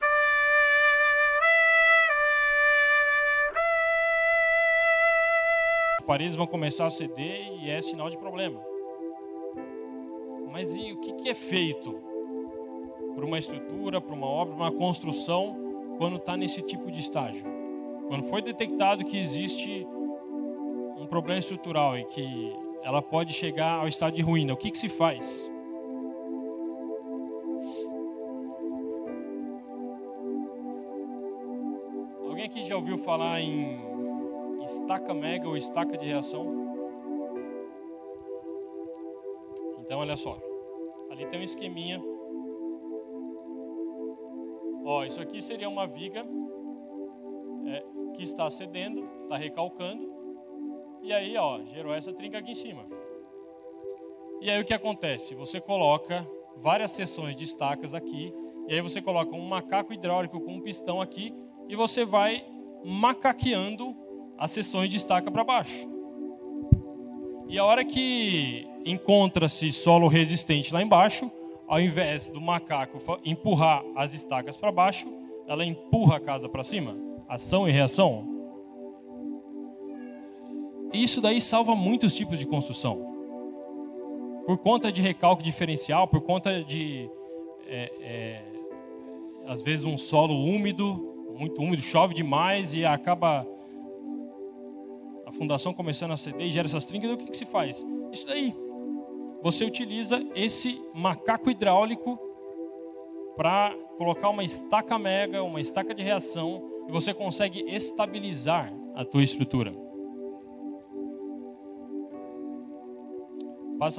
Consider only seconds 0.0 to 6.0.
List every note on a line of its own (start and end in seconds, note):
0.01 1.41 D5
1.41 2.09 E5
2.09 3.50 D5
3.55 5.99 E5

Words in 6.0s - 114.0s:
paredes vão começar a ceder e é sinal de problema. Mas e o que é feito por uma estrutura, por uma obra, por uma construção, quando está nesse tipo de estágio? Quando foi detectado que existe um problema estrutural e que ela pode chegar ao estado de ruína, o que, que se faz? Alguém aqui já ouviu falar em estaca mega ou estaca de reação? Então, olha só. Ali tem um esqueminha. Ó, isso aqui seria uma viga é, que está cedendo, está recalcando, e aí ó, gerou essa trinca aqui em cima. E aí o que acontece? Você coloca várias seções de estacas aqui, e aí você coloca um macaco hidráulico com um pistão aqui, e você vai macaqueando as seções de estaca para baixo. E a hora que encontra-se solo resistente lá embaixo, ao invés do macaco empurrar as estacas para baixo, ela empurra a casa para cima ação e reação. Isso daí salva muitos tipos de construção. Por conta de recalque diferencial, por conta de, é, é, às vezes, um solo úmido, muito úmido, chove demais e acaba a fundação começando a ceder e gera essas trincas. O que, que se faz? Isso daí. Você utiliza esse macaco hidráulico para colocar uma estaca mega, uma estaca de reação e você consegue estabilizar a tua estrutura. Passa